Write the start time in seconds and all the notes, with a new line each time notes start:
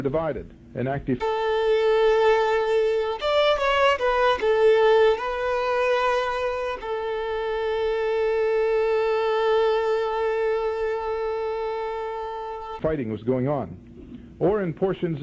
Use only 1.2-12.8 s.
1.20 A4
3.20 D5
3.58 C#5
3.99 B4
4.40 A4
5.17 B4
6.80 A4